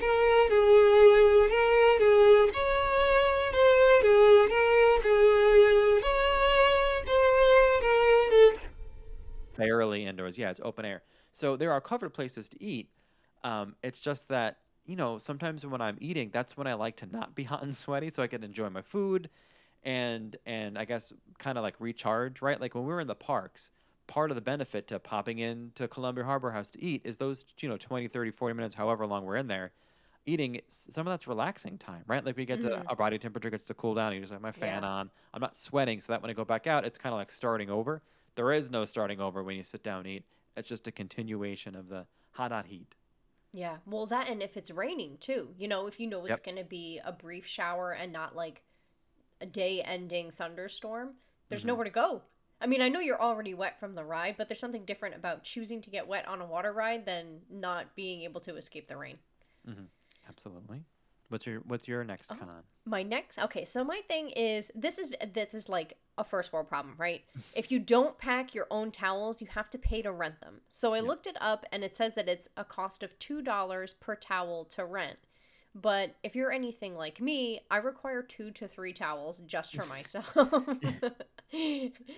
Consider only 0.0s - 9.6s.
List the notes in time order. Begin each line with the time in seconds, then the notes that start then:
0.00 A#4
0.49 G#4
1.50 A#4
1.99 G#4
2.53 C#5
3.52 C5
4.02 G#4
4.49 A#4
5.03 G#4
6.02 C#5
7.07 C5
7.80 A#4
8.30 A4